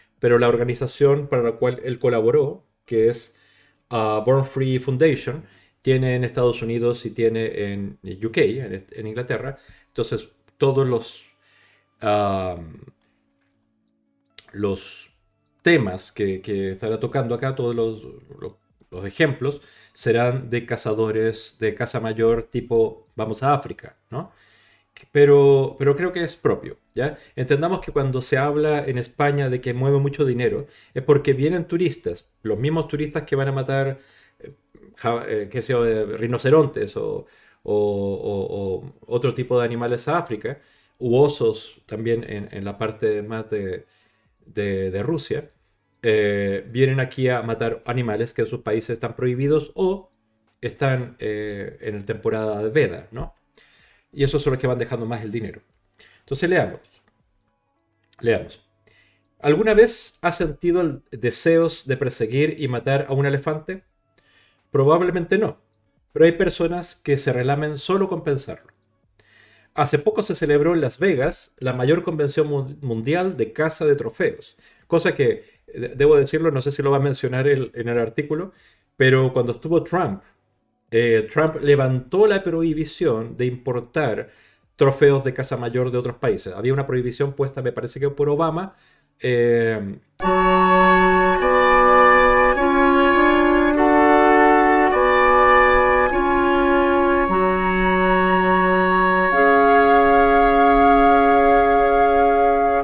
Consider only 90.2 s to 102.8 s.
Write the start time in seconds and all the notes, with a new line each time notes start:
90.20 F#3 F#4 C#5 A5
91.39 B3 D5 G#5
92.54 C#4 F4 C#5
93.14 D4
93.73 F#4 A4 F#5
94.91 B3 D5 G#5
96.10 C#4 F4 C#5
97.28 F#3 F#4 A#5
99.30 C#4 G#4 F5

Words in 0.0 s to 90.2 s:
pero la organización para la cual él colaboró, que es uh, Born Free Foundation, tiene en Estados Unidos y tiene en UK, en, Inglaterra. Entonces, todos los, los temas que, estará tocando acá, todos los, ejemplos, serán de cazadores de caza mayor tipo, vamos a África, ¿no? pero, pero creo que es propio. ¿ya? Entendamos que cuando se habla en España de que mueve mucho dinero, es porque vienen turistas, los mismos turistas que van a matar, eh, eh, qué sé rinocerontes o, otro tipo de animales a África, u osos también en, la parte más de, Rusia, eh, vienen aquí a matar animales que en sus países están prohibidos o están en la temporada de veda, ¿no? Y esos son los que van dejando más el dinero. Entonces leamos. Leamos. ¿Alguna vez has sentido deseos de perseguir y matar a un elefante? Probablemente no, pero hay personas que se relamen solo con pensarlo. Hace poco se celebró en Las Vegas la mayor convención mundial de caza de trofeos, cosa que, debo decirlo, no sé si lo va a mencionar en el artículo, pero cuando estuvo Trump eh, Trump levantó la prohibición de importar trofeos de caza mayor de otros países. Había una prohibición puesta, me parece que por Obama. Eh,